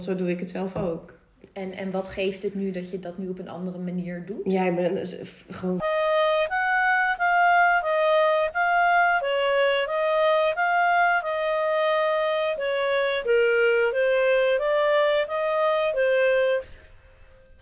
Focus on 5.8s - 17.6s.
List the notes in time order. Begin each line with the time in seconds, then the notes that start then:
5.80 D#5
6.49 F#5
7.18 F5
7.82 D#5
8.54 F5
9.21 C#5
9.87 D#5
10.55 F5
11.22 D#5
12.57 C#5
13.25 A#4
13.92 C5
14.59 D5
15.27 D#5
15.94 C5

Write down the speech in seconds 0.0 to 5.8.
zo doe ik het zelf ook. En, en wat geeft het nu dat je dat nu op een andere manier doet? Ja, ik ben, dus, gewoon